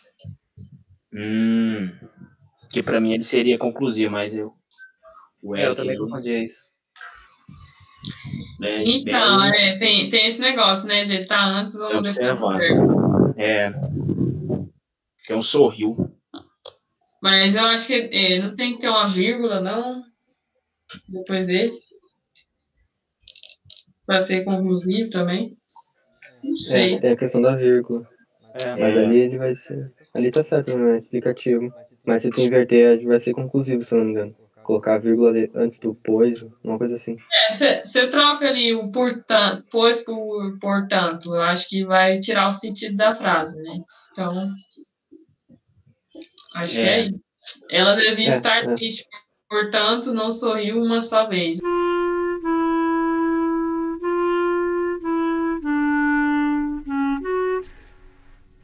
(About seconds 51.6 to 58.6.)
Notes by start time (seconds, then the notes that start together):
51.60 F4
52.40 E4
54.00 F4
55.00 E4
55.60 D4
56.85 C#4
57.21 F#4